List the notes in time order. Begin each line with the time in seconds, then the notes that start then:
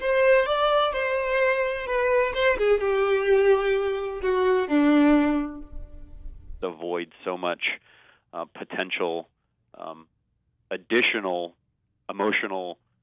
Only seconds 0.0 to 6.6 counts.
0.00 C5
0.46 D5
0.92 C5
1.86 B4
2.34 C5
2.58 G#4
2.80 G4
4.22 F#4
4.68 D4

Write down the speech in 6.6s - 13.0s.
avoid so much uh, potential um, additional emotional